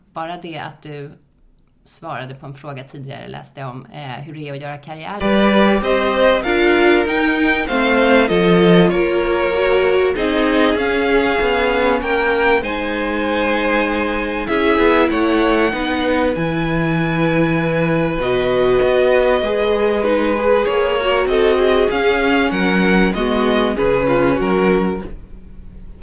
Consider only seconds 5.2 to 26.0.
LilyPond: <<
  \new Staff \with { instrumentName = "violin" } { \time 4/4 \tempo 4 = 97 d''4 dis''4 f''4 g''4 | f''4 dis''4 cis''2 | dis''4 f''2 g''4 | gis''2. e''4 |
fis''2 gis''2~ | gis''4 dis''2. | b'4 cis''4 dis''4 f''4 | fis''4 dis''4 b'4 ais'4 | }
  \new Staff \with { instrumentName = "violin" } { \time 4/4 b'4 c''4 ais'2 | c''4 a'4 ais'2 | gis'2. ais'4 | c''2. gis'4 |
cis''4 b'2.~ | b'1~ | b'4. ais'8 a'8 gis'4. | ais'4 fis'4 gis'8 f'8 fis'4 | }
  \new Staff \with { instrumentName = "viola" } { \time 4/4 g'2 f'4 dis'4 | c'4 f'2 fis'4 | dis'4 cis'2. | dis'2. e'4~ |
e'4 dis'4 e'2~ | e'4 fis'2 gis'4 | dis'8 gis'4 fis'4. cis'4~ | cis'4 b4 cis'2 | }
  \new Staff \with { instrumentName = "cello" } { \time 4/4 g4 c'4 d'4 dis'4 | a4 f4 ais2 | c'4 cis'4 b4 ais4 | gis2. cis'8 b8 |
a4 b4 e2~ | e4 b,4 b4 gis4~ | gis4 ais4 c'4 cis'4 | fis4 gis4 cis4 fis4 | }
>>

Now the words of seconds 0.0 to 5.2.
bara det att du svarade på en fråga tidigare, läste jag om eh, hur det är att göra karriär